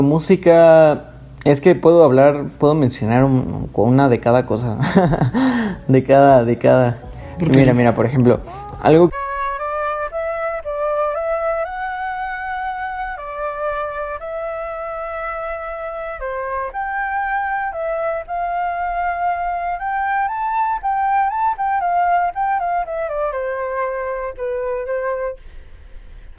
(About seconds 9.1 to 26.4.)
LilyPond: \new Staff \with { instrumentName = "flute" } { \time 4/4 \tempo 4 = 118 cis''4 d''4 e''4 d''4 | e''4 fis''2. | d''2 e''2~ | e''2 c''4 g''4~ |
g''4 e''4 f''2~ | f''4 g''4 a''4 g''4 | a''8 g''8 f''4 g''8 f''8 e''8 d''8 | c''2 b'4 c''4 | }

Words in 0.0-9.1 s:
a música, es que puedo hablar, puedo mencionar una de cada cosa. de cada, de cada. Mira, mira, por ejemplo, algo